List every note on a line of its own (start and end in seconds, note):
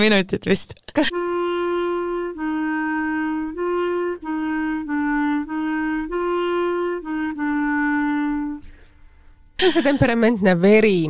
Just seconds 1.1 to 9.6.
1.10 2.34 F4
2.34 3.53 D#4
3.53 4.16 F4
4.22 4.84 D#4
4.84 5.45 D4
5.45 6.07 D#4
6.08 7.01 F4
7.01 7.32 D#4
7.34 8.59 D4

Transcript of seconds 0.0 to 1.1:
minutit minutid vist. kas